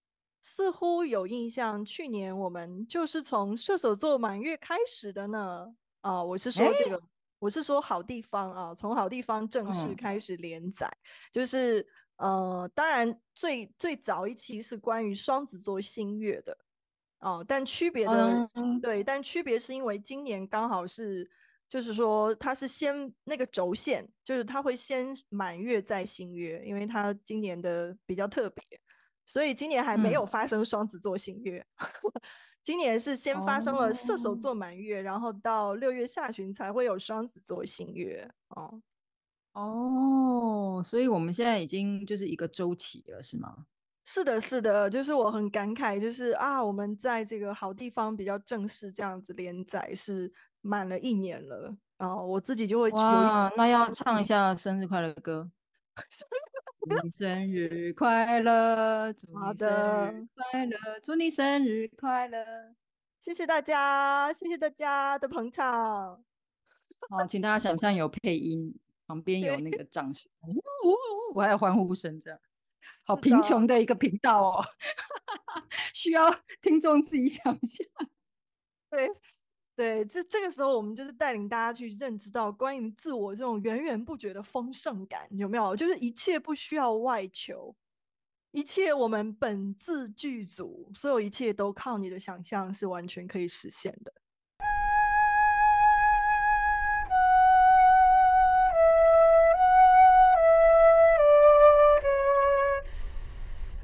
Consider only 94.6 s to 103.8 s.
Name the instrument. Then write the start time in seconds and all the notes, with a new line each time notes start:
flute
94.60 G#5
97.07 F#5
98.71 E5
99.53 F#5
100.35 E5
101.18 D5
102.02 C#5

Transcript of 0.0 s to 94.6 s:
似乎有印象，去年我们就是从射手座满月开始的呢。啊、呃，我是说这个，诶我是说好地方啊，从好地方正式开始连载，嗯、就是呃，当然最最早一期是关于双子座新月的，哦、呃，但区别的、嗯、对，但区别是因为今年刚好是。就是说，它是先那个轴线，就是它会先满月再新月，因为它今年的比较特别，所以今年还没有发生双子座新月。嗯、今年是先发生了射手座满月，哦、然后到六月下旬才会有双子座新月。哦哦，所以我们现在已经就是一个周期了，是吗？是的，是的，就是我很感慨，就是啊，我们在这个好地方比较正式这样子连载是满了一年了，然后我自己就会哇，那要唱一下生日快乐歌，祝你生日快乐，祝你生日快乐，祝你生日快乐，谢谢大家，谢谢大家的捧场。好，请大家想象有配音，旁边有那个掌声，呜我还有欢呼声，这样。好贫穷的一个频道哦，需要听众自己想象。对对，这这个时候我们就是带领大家去认知到关于自我这种源源不绝的丰盛感，有没有？就是一切不需要外求，一切我们本自具足，所有一切都靠你的想象是完全可以实现的。